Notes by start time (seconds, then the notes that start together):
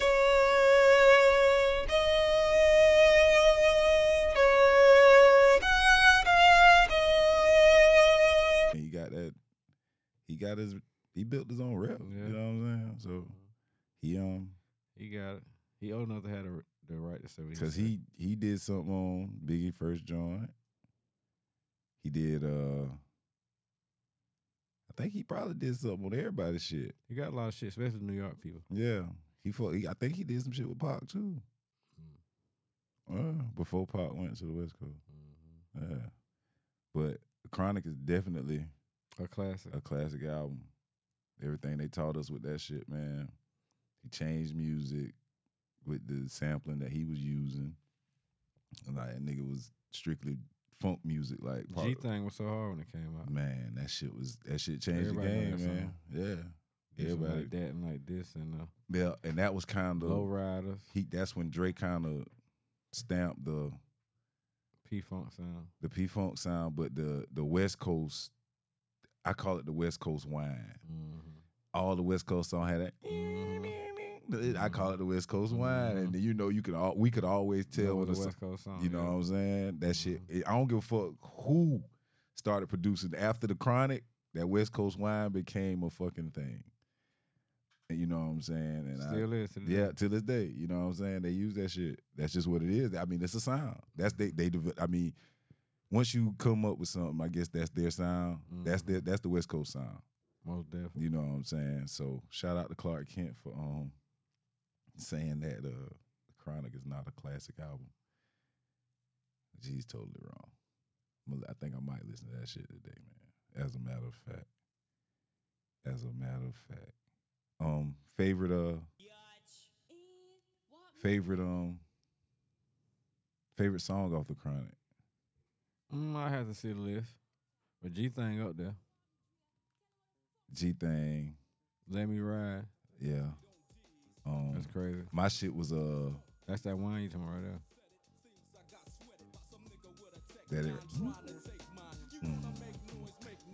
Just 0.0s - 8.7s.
0.00 C#5
1.89 D#5
4.35 C#5
5.62 F#5
6.25 F5
6.89 D#5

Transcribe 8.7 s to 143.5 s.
He got that. He got his. He built his own rep. Yeah. You know what I'm saying? So he um He got it. He old enough to have the, the right to say what said. he he did something on Biggie first joint. He did. uh I think he probably did something on everybody's shit. he got a lot of shit, especially New York people. Yeah, he, fought, he I think he did some shit with Pac too. Uh, before Pop went to the West Coast. Yeah, but Chronic is definitely A classic. a classic album. Everything they taught us with that shit, man. He changed music. with the sampling that he was using. And like that nigga was strictly funk music, like G thing was so hard when it came out. Man, that shit was that shit changed Everybody the game, man. Yeah, everybody. like that and like this and uh, Yeah, and that was kind Low of Riders, he. That's when Drake kind of stamped the P Funk sound. the P Funk sound, but the the West Coast. I call it the West Coast wine. Mm-hmm. All the West Coast song had that. Mm-hmm. I call it the West Coast wine, mm-hmm. and you know you could all we could always tell when the West Coast song. You know yeah. what I'm saying? That shit. Mm-hmm. I don't give a fuck who started producing after the Chronic. That West Coast wine became a fucking thing. You know what I'm saying? And Still I, is. to yeah, to this day, you know what I'm saying? They use that shit. That's just what it is. I mean, it's a sound. That's they they. I mean, once you come up with something, I guess that's their sound. That's their that's the West Coast sound. most definitely. You know what I'm saying? So shout out to Clark Kent for um saying that uh the Chronic is not a classic album. He's totally wrong. I think I might listen to that shit today, man. As a matter of fact. As a matter of fact. Um favorite uh favorite um favorite song off the Chronic. Mm, I have to see the list, but G thing up there. G thing. Let me ride. Yeah. Um That's crazy. my shit was uh That's that wine you talking about right there. that it, Mm.